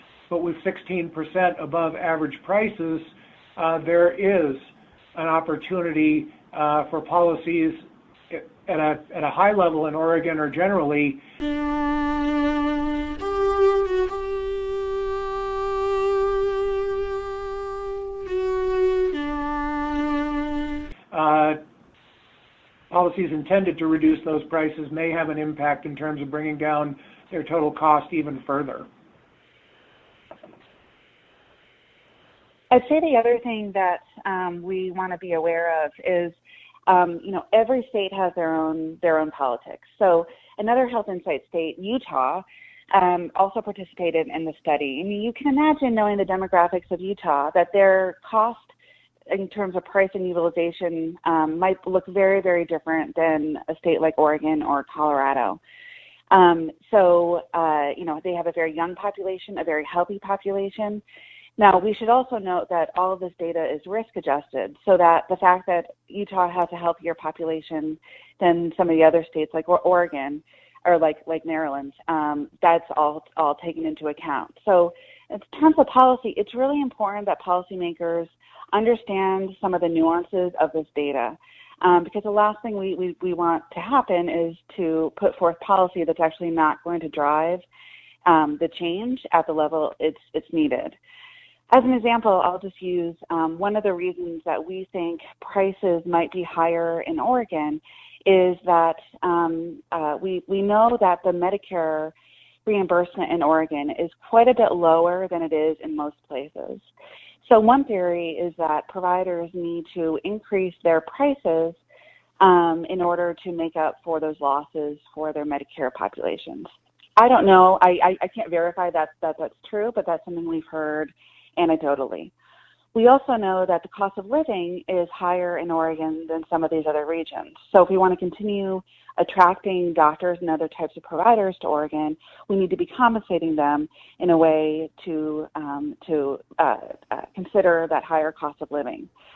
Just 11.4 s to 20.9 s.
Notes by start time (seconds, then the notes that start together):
11.40 D4
13.20 G4
13.86 F#4
14.09 G4
18.26 F#4
19.12 D4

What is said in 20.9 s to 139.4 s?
uh, policies intended to reduce those prices may have an impact in terms of bringing down their total cost even further. I'd say the other thing that um, we want to be aware of is, um, you know, every state has their own their own politics. So another Health Insight state, Utah, um, also participated in the study. I mean, you can imagine knowing the demographics of Utah that their cost in terms of price and utilization um, might look very, very different than a state like Oregon or Colorado. Um, so, uh, you know, they have a very young population, a very healthy population. Now, we should also note that all of this data is risk adjusted, so that the fact that Utah has a healthier population than some of the other states like Oregon or like like Maryland, um, that's all all taken into account. So in terms of policy, it's really important that policymakers understand some of the nuances of this data. Um, because the last thing we, we, we want to happen is to put forth policy that's actually not going to drive um, the change at the level it's, it's needed. As an example, I'll just use um, one of the reasons that we think prices might be higher in Oregon is that um, uh, we, we know that the Medicare reimbursement in Oregon is quite a bit lower than it is in most places. So one theory is that providers need to increase their prices um, in order to make up for those losses for their Medicare populations. I don't know. I, I, I can't verify that, that that's true, but that's something we've heard anecdotally. We also know that the cost of living is higher in Oregon than some of these other regions. So if we want to continue attracting doctors and other types of providers to Oregon, we need to be compensating them in a way to um, to uh, uh, consider that higher cost of living.